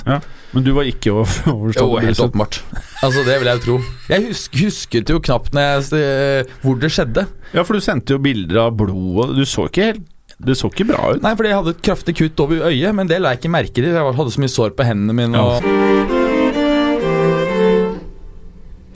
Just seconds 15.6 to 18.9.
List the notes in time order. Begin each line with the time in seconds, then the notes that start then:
15.60 G3 D4 G4 A#4
16.07 A3 C4 F4 C5
16.30 D#4
16.52 A#3 D4 D5
17.00 E3 G4 C5
17.47 F#3 A3 A4